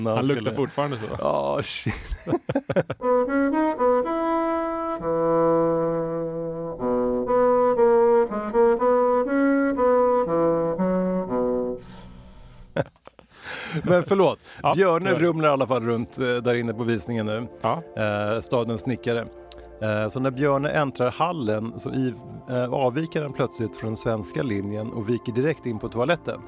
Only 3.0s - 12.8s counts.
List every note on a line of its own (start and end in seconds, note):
3.00 3.25 B3
3.26 3.51 C#4
3.51 3.76 D#4
3.77 4.02 B3
4.03 4.99 E4
4.99 6.74 E3
6.78 7.25 B2
7.25 7.75 B3
7.75 8.25 A#3
8.30 8.52 G#3
8.52 8.77 A#3
8.77 9.25 B3
9.25 9.75 C#4
9.75 10.25 B3
10.25 10.75 E3
10.77 11.26 F#3
11.26 11.76 B2